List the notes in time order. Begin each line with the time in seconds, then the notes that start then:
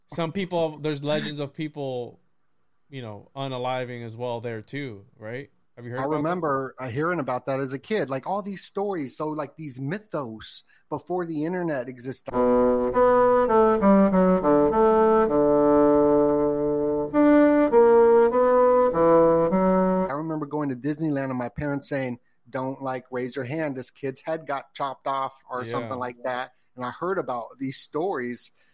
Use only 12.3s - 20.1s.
12.32 B2
12.92 B3
13.47 A3
13.80 G3
14.11 F#3
14.41 D3
14.70 A3
15.27 D3
17.12 D4
17.71 A#3
18.30 B3
18.92 E3
19.49 F#3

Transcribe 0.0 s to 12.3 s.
some people there's legends of people you know unaliving as well there too right have you heard I about that? remember uh, hearing about that as a kid, like all these stories. So, like these mythos before the internet existed.